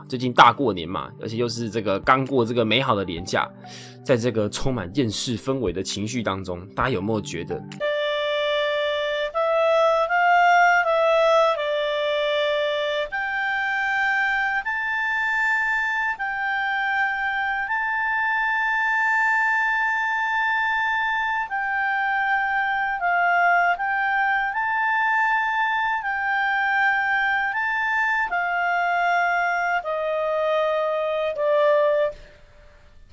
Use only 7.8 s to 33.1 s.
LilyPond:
\new Staff \with { instrumentName = "clarinet" } { \time 4/4 \tempo 4 = 79 d''2 e''4 f''4 | e''4 d''2 g''4~ | g''4 a''2 g''4~ | g''4 a''2.~ |
a''2 g''2 | f''4 g''4 a''2 | g''2 a''4 f''4~ | f''4 dis''2 d''4 | }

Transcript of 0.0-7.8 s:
最近大过年嘛，而且又是这个刚过这个美好的年假，在这个充满厌世氛围的情绪当中，大家有没有觉得